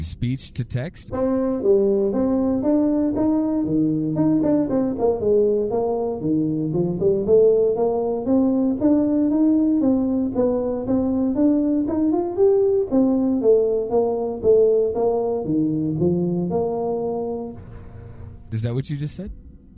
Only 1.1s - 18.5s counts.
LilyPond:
\new Staff \with { instrumentName = "tuba" } { \time 4/4 \tempo 4 = 117 c'4 g4 c'4 d'4 | dis'4 dis4 dis'8 d'8 c'8 ais8 | gis4 ais4 dis4 f8 g8 | a4 ais4 c'4 d'4 |
dis'4 c'4 b4 c'4 | d'4 dis'8 f'8 g'4 c'4 | a4 ais4 a4 ais4 | dis4 f4 ais2 | }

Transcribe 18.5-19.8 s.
Is that what you just said?